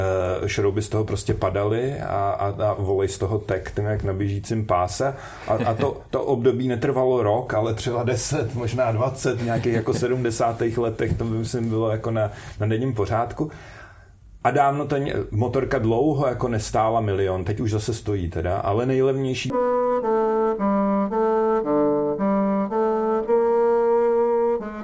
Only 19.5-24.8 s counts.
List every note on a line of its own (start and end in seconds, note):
19.50 20.01 B3
20.01 20.55 A3
20.58 21.09 G3
21.09 21.62 A3
21.62 22.16 D3
22.17 22.69 G3
22.69 23.22 A3
23.26 24.59 A#3
24.59 24.84 G#3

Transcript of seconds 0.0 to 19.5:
šrouby z toho prostě padaly a, a, a volej z toho tek, ten jak na běžícím páse. A, a to, to období netrvalo rok, ale třeba 10, možná 20, nějakých jako 70. letech, to by myslím bylo jako na, na denním pořádku. A dávno ten motorka dlouho jako nestála milion, teď už zase stojí teda, ale nejlevnější